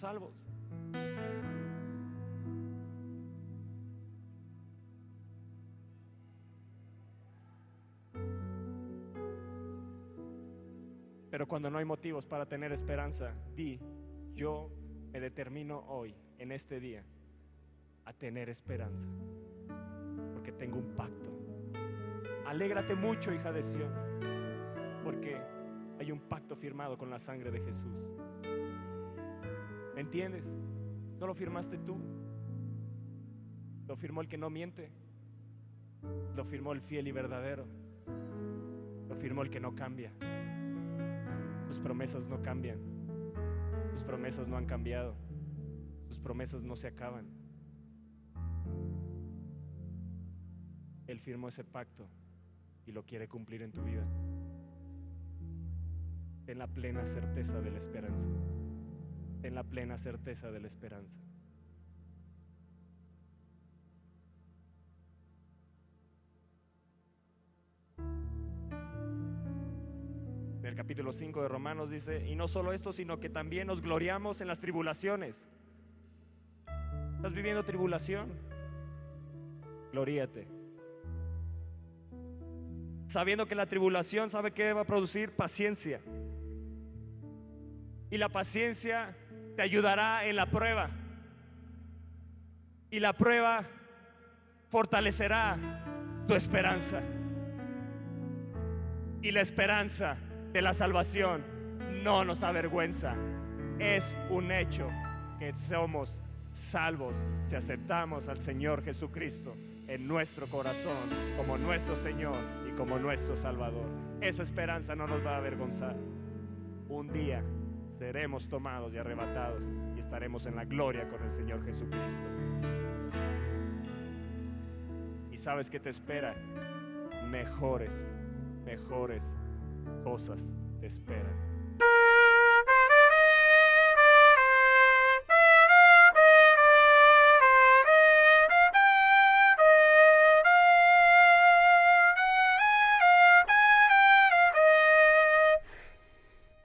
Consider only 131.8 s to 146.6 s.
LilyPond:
\new Staff \with { instrumentName = "trumpet" } { \time 4/4 \tempo 4 = 139 ais'2 c''8 d''8 dis''4~ | dis''4 d''4 c''2 | e''4 f''4 dis''4 d''4~ | d''4 c''4 dis''4. f''8 |
g''2 dis''2 | f''1 | fis''4 gis''4 f''4 gis''4 | g''4 f''8 dis''2~ dis''8 | }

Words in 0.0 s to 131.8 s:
salvos. Pero cuando no hay motivos para tener esperanza, di, yo me determino hoy, en este día, a tener esperanza. Porque tengo un pacto. Alégrate mucho, hija de Sión, porque hay un pacto firmado con la sangre de Jesús. ¿Me entiendes? No lo firmaste tú. Lo firmó el que no miente. Lo firmó el fiel y verdadero. Lo firmó el que no cambia. Sus promesas no cambian. Sus promesas no han cambiado. Sus promesas no se acaban. Él firmó ese pacto y lo quiere cumplir en tu vida. Ten la plena certeza de la esperanza. Ten la plena certeza de la esperanza. el capítulo 5 de Romanos dice, y no solo esto, sino que también nos gloriamos en las tribulaciones. ¿Estás viviendo tribulación? Gloríate. Sabiendo que la tribulación sabe que va a producir paciencia. Y la paciencia te ayudará en la prueba. Y la prueba fortalecerá tu esperanza. Y la esperanza de la salvación no nos avergüenza. Es un hecho que somos salvos si aceptamos al Señor Jesucristo en nuestro corazón como nuestro Señor como nuestro Salvador. Esa esperanza no nos va a avergonzar. Un día seremos tomados y arrebatados y estaremos en la gloria con el Señor Jesucristo. Y sabes que te espera mejores, mejores cosas te esperan.